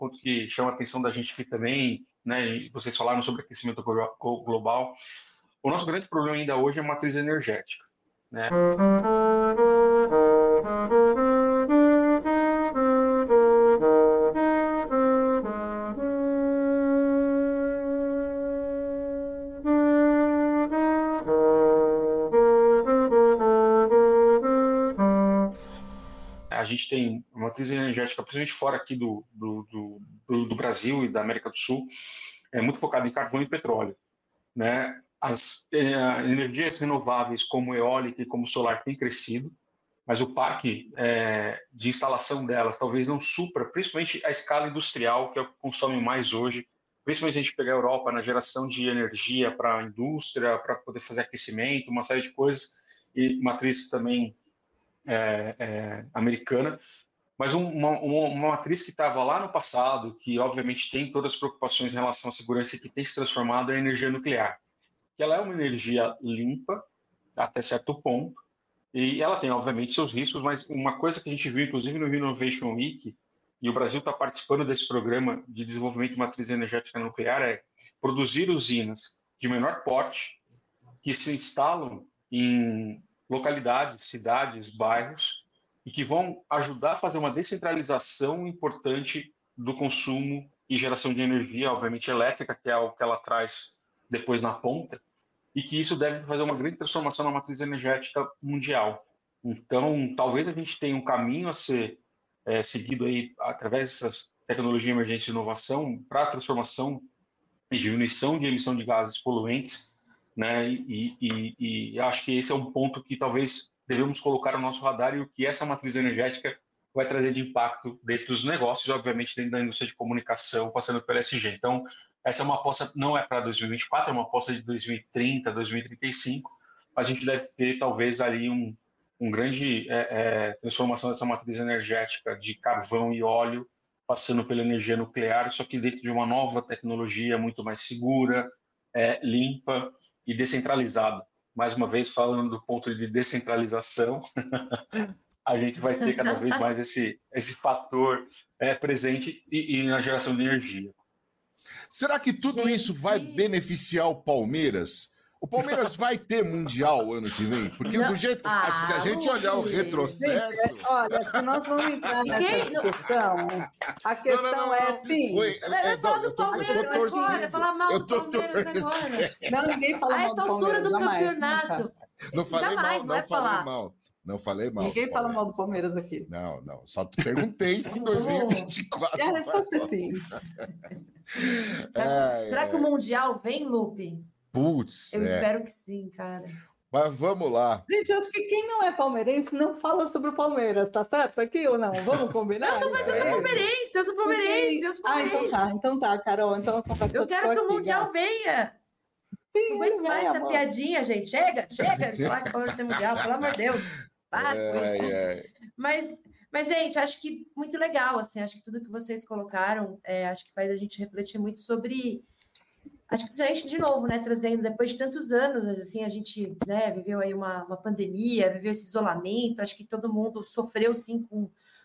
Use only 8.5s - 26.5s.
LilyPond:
\new Staff \with { instrumentName = "bassoon" } { \time 4/4 \tempo 4 = 113 f8 g8 a4 ais4 dis4 | gis8 ais8 c'4 d'4 dis'4 | c'4 ais4 dis4 dis'4 | c'4 gis4 cis'2~ |
cis'1~ | cis'4 d'2 dis'4 | dis2 ais4 c'8 ais8 | a4 ais4 c'4 g4 | }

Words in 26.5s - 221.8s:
A gente tem uma matriz energética, principalmente fora aqui do, do, do, do Brasil e da América do Sul, é muito focada em carvão e petróleo. Né? As eh, energias renováveis, como eólica e como solar, têm crescido, mas o parque é, de instalação delas talvez não supra, principalmente a escala industrial, que é o que consome mais hoje, principalmente se a gente pegar a Europa na geração de energia para a indústria, para poder fazer aquecimento, uma série de coisas, e matriz também é, é, americana, mas uma, uma, uma matriz que estava lá no passado, que obviamente tem todas as preocupações em relação à segurança e que tem se transformado é a energia nuclear. Que ela é uma energia limpa até certo ponto, e ela tem, obviamente, seus riscos, mas uma coisa que a gente viu, inclusive no Innovation Week, e o Brasil está participando desse programa de desenvolvimento de matriz energética nuclear, é produzir usinas de menor porte que se instalam em localidades, cidades, bairros, e que vão ajudar a fazer uma descentralização importante do consumo e geração de energia, obviamente elétrica, que é o que ela traz depois na ponta, e que isso deve fazer uma grande transformação na matriz energética mundial. Então, talvez a gente tenha um caminho a ser é, seguido aí através dessas tecnologias emergentes de inovação para a transformação e diminuição de emissão de gases poluentes, né? E, e, e, acho que esse é um ponto que talvez devemos colocar no nosso radar e o que essa matriz energética vai trazer de impacto dentro dos negócios, obviamente dentro da indústria de comunicação, passando pelo SG. Então, essa é uma aposta, não é para 2024, é uma aposta de 2030, 2035, mas a gente deve ter talvez ali um, um grande é, é, transformação dessa matriz energética de carvão e óleo, passando pela energia nuclear, só que dentro de uma nova tecnologia muito mais segura, é, limpa e descentralizada. Mais uma vez, falando do ponto de descentralização, a gente vai ter cada vez mais esse, esse fator é, presente e, e, na geração de energia. Será que tudo gente, isso vai beneficiar o Palmeiras? O Palmeiras vai ter Mundial ano que vem? Porque não. do jeito. Ah, se a gente olhar o retrocesso. Gente, olha, se nós vamos entrar nessa questão, a questão não, não, é assim. Foi, é, é, falar do Palmeiras agora, falar mal do Palmeiras agora. Não, ninguém fala mal do Palmeiras. A essa altura do campeonato. Não falei jamais, mal, não, é falei falar. mal. Não falei mal. Ninguém fala mal do Palmeiras aqui. Não, não. Só perguntei se em 2024. E a resposta é sim. é, Será é. que o Mundial vem, Lupe? Putz. Eu é. espero que sim, cara. Mas vamos lá. Gente, eu acho que quem não é palmeirense não fala sobre o Palmeiras, tá certo aqui ou não? Vamos combinar? eu sou, mas eu sou palmeirense, eu sou palmeirense, eu sou palmeirense. Ah, então tá, então tá, Carol. Então eu quero que o Mundial venha. Sim, não aguento mais essa piadinha, gente. Chega, chega de falar que Palmeiras tem Mundial, pelo amor de Deus. Para é, com isso. É. Mas, mas, gente, acho que muito legal, assim, acho que tudo que vocês colocaram, é, acho que faz a gente refletir muito sobre acho que a gente, de novo, né, trazendo, depois de tantos anos, assim, a gente, né, viveu aí uma, uma pandemia, viveu esse isolamento, acho que todo mundo sofreu, sim, com,